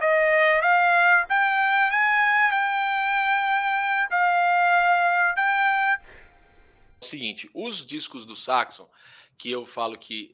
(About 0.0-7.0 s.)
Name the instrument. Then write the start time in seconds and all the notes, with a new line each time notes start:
trumpet
0.00 D#5
0.61 F5
1.29 G5
1.91 G#5
2.51 G5
4.10 F5
5.36 G5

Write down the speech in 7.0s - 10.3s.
seguinte, os discos do Saxon, que eu falo que...